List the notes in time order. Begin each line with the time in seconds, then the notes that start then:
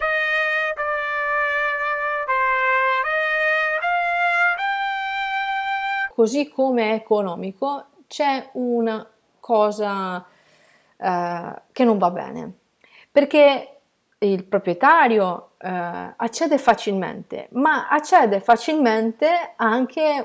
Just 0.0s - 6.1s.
0.00 D#5
0.77 D5
2.28 C5
3.03 D#5
3.81 F5
4.57 G5